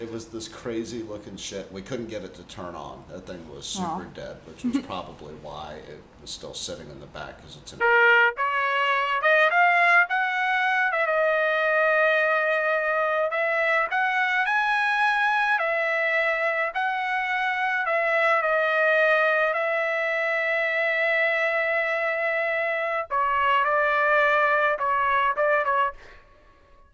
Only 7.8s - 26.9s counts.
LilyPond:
\new Staff \with { instrumentName = "trumpet" } { \time 4/4 \tempo 4 = 106 ais'4 cis''4. dis''8 f''4 | fis''4. e''16 dis''2~ dis''16~ | dis''4.~ dis''16 e''4 fis''4 gis''16~ | gis''4.~ gis''16 e''2 fis''16~ |
fis''4.~ fis''16 e''4 dis''4~ dis''16~ | dis''8. e''2.~ e''16~ | e''2. cis''4 | d''2 cis''4 d''8 cis''8 | }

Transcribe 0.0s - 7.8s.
it was this crazy looking shit. We couldn't get it to turn on. That thing was super Aw. dead, which was probably why it was still sitting in the back because it's an